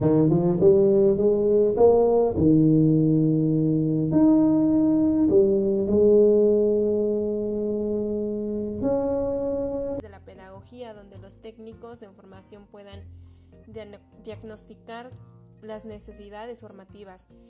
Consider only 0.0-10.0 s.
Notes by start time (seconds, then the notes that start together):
0.00 D#3
0.29 F3
0.60 G3
1.17 G#3
1.76 A#3
2.37 D#3
4.11 D#4
5.29 G3
5.87 G#3
8.81 C#4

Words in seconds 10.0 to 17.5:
de la pedagogía donde los técnicos en formación puedan diagnosticar las necesidades formativas,